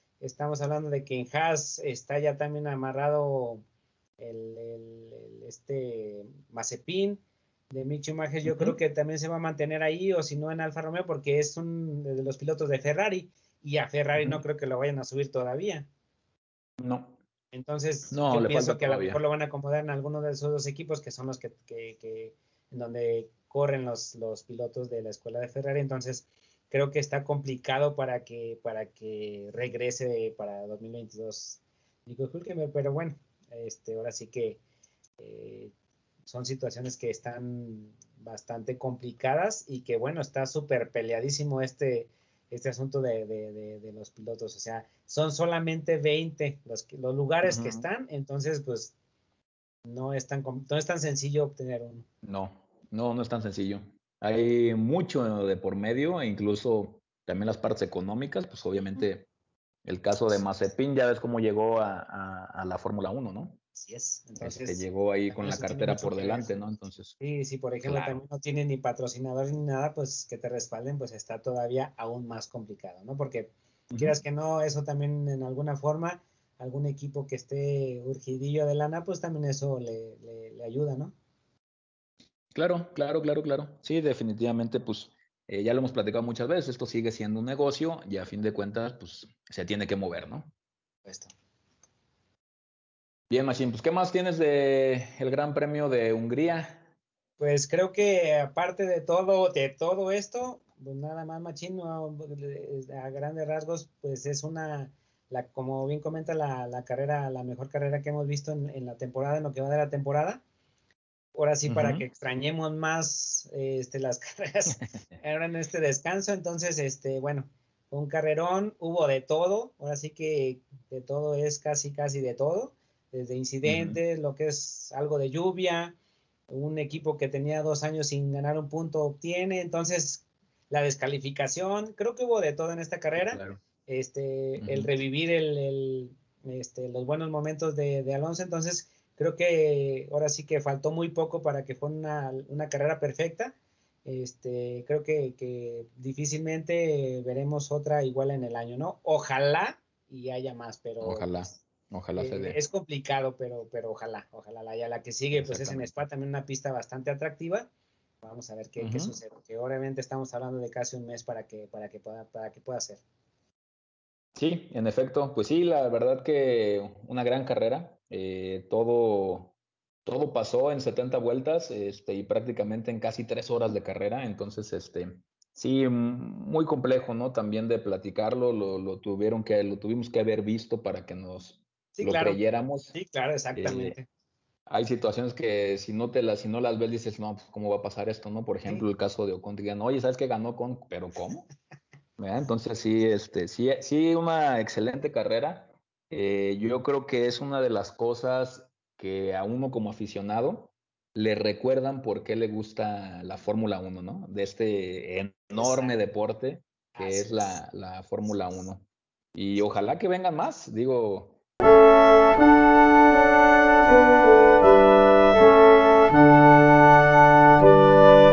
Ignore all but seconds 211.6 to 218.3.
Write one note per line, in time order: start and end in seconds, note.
211.60 212.37 A3
211.60 212.36 C#4
211.60 213.85 A4
211.60 212.36 E5
212.36 215.36 D4
212.36 213.10 D4
212.36 214.61 F#5
213.10 213.85 C#4
213.86 214.23 B3
213.86 215.33 B4
214.23 214.60 A3
214.61 215.37 G3
214.61 216.11 E5
215.33 216.12 C#4
215.33 217.58 A4
215.39 216.10 A3
216.10 217.60 D3
216.10 218.33 D4
216.10 217.62 F#5
217.60 218.33 G3
217.60 218.33 B4
217.60 218.33 D5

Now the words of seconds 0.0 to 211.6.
Estamos hablando de que en Haas está ya también amarrado el, este Mazepin de Mick Schumacher, yo creo que también se va a mantener ahí, o si no en Alfa Romeo, porque es un de los pilotos de Ferrari, y a Ferrari no creo que lo vayan a subir todavía. No. Entonces, yo pienso que a lo mejor lo van a acomodar en alguno de esos dos equipos que son los que, en donde corren los, los pilotos de la escuela de Ferrari. Entonces, creo que está complicado para que, para que regrese para 2022 Nico Hulkenberg, pero bueno, este, ahora sí que eh, son situaciones que están bastante complicadas y que bueno, está súper peleadísimo este, este asunto de, de, los pilotos. O sea, son solamente 20 los, los lugares que están, entonces pues no es, tan, no es tan sencillo obtener uno. No, no, no es tan sencillo. Hay mucho de por medio e incluso también las partes económicas, pues obviamente el caso de Mazepin ya ves cómo llegó a, a la Fórmula 1, ¿no? Así es. Entonces, que llegó ahí con la cartera por delante, ¿no? Entonces. Sí, sí, por ejemplo, también no tiene ni patrocinador ni nada, pues que te respalden, pues está todavía aún más complicado, ¿no? Porque quieras que no, eso también en alguna forma, algún equipo que esté urgidillo de lana, pues también eso le, le, ayuda, ¿no? Claro, claro, claro, claro. Sí, definitivamente, pues eh, ya lo hemos platicado muchas veces, esto sigue siendo un negocio y a fin de cuentas, pues se tiene que mover, ¿no? Esto. Bien, Machín, pues ¿qué más tienes de el Gran Premio de Hungría? Pues creo que aparte de todo, de todo esto, pues nada más Machín, a grandes rasgos, pues es una, la, como bien comenta la, carrera, la mejor carrera que hemos visto en, la temporada, en lo que va de la temporada. Ahora sí, para que extrañemos más este, las carreras ahora en este descanso. Entonces, este, bueno, un carrerón, hubo de todo, ahora sí que de todo es casi, casi de todo desde incidentes, lo que es algo de lluvia, un equipo que tenía dos años sin ganar un punto obtiene, entonces la descalificación, creo que hubo de todo en esta carrera, este, el revivir el, este, los buenos momentos de, Alonso, entonces creo que ahora sí que faltó muy poco para que fuera una, una carrera perfecta. Este, creo que, difícilmente veremos otra igual en el año, ¿no? Ojalá y haya más, pero ojalá, ojalá se eh, dé. Es complicado, pero, pero ojalá, ojalá la, ya la que sigue, pues es en Spa también una pista bastante atractiva. Vamos a ver qué, qué sucede, que obviamente estamos hablando de casi un mes para que, para que pueda, para que pueda ser. Sí, en efecto, pues sí, la verdad que una gran carrera. Eh, todo, todo pasó en 70 vueltas este, y prácticamente en casi tres horas de carrera. Entonces, este, sí, muy complejo, ¿no? También de platicarlo, lo, tuvieron que, lo tuvimos que haber visto para que nos lo creyéramos. Sí, claro, exactamente. Eh, hay situaciones que si no te las, si no las ves, dices, no, pues, ¿cómo va a pasar esto? ¿No? Por ejemplo, el caso de Ocon, digan, oye, ¿sabes que ganó con? Pero ¿cómo? Entonces sí, este, sí, sí, una excelente carrera. Eh, yo creo que es una de las cosas que a uno como aficionado le recuerdan por qué le gusta la Fórmula 1, ¿no? De este enorme deporte que es la, la Fórmula 1. Y ojalá que vengan más. Digo,